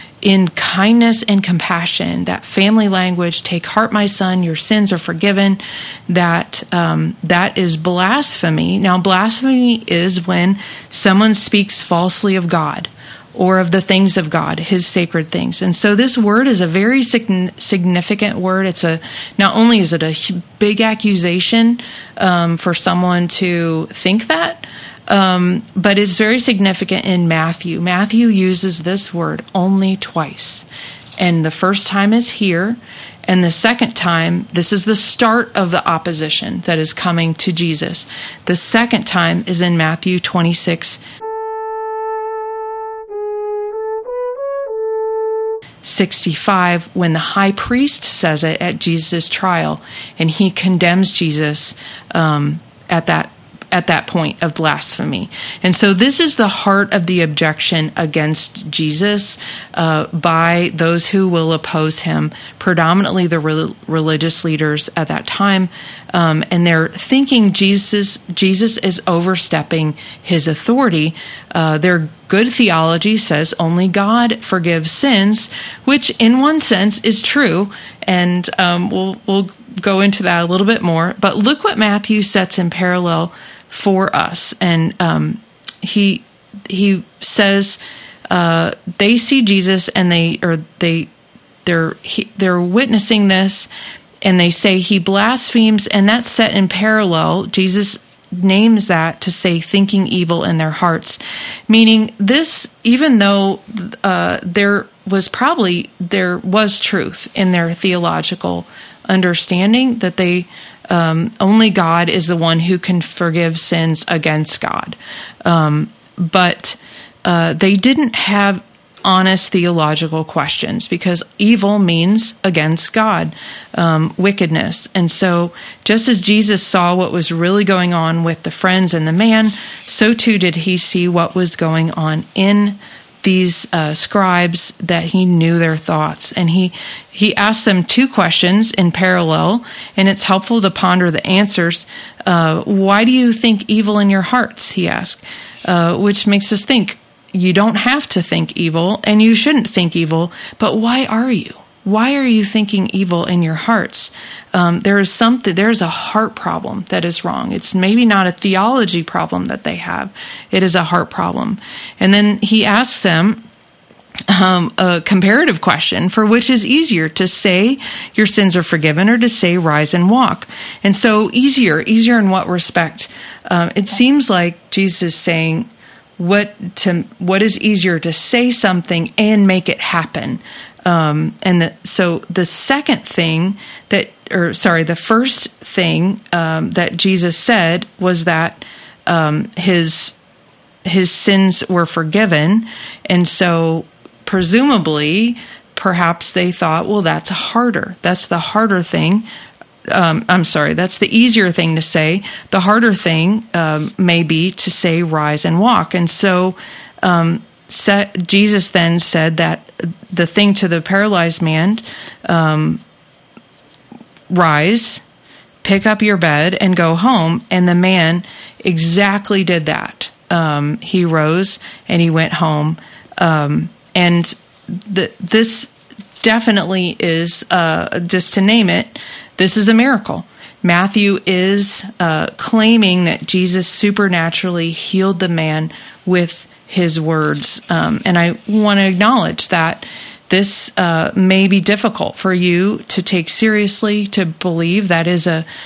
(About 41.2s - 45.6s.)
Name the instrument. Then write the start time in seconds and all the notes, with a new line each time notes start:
horn
41.20 A4
43.09 G#4
43.71 A4
44.04 B4
44.35 C#5
44.67 A4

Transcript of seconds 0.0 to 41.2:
in kindness and compassion, that family language, take heart, my son, your sins are forgiven, that um, that is blasphemy. Now, blasphemy is when someone speaks falsely of God or of the things of God, his sacred things. And so this word is a very significant word. It's a, not only is it a big accusation um, for someone to think that, um, but it's very significant in Matthew. Matthew uses this word only twice. And the first time is here, and the second time, this is the start of the opposition that is coming to Jesus. The second time is in Matthew 26